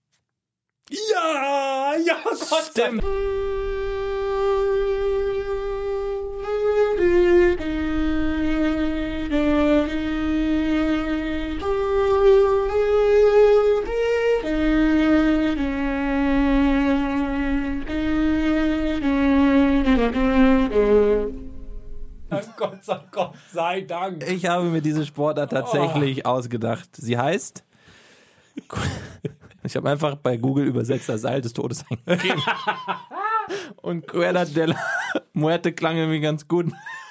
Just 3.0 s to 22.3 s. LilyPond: \new Staff \with { instrumentName = "viola" } { \time 4/4 \tempo 4 = 105 g'1~ | g'2 gis'4 f'4 | dis'2. d'4 | dis'2. g'4~ |
g'4 gis'2 ais'4 | dis'2 cis'2~ | cis'2 dis'2 | cis'4. c'16 ais16 c'4 gis4 | }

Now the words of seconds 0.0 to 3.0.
Ja, ja, Gott sei Stimmt.